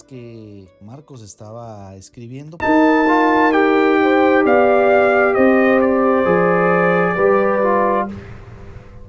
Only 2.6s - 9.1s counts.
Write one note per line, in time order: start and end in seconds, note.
2.60 3.05 D#4
2.60 4.45 D#4
2.60 4.01 A#4
2.60 3.52 A5
3.07 3.52 F4
3.52 6.24 G4
3.52 4.43 G5
4.01 4.44 C5
4.44 5.36 B3
4.44 5.34 D5
4.44 5.34 F5
5.34 6.25 C4
5.34 7.14 C5
5.34 5.79 D#5
5.81 8.08 D5
6.24 7.16 F3
6.24 7.15 G#4
7.14 8.08 G3
7.14 7.61 G4
7.14 8.05 B4
7.62 8.08 F4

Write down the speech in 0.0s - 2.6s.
que Marcos estaba escribiendo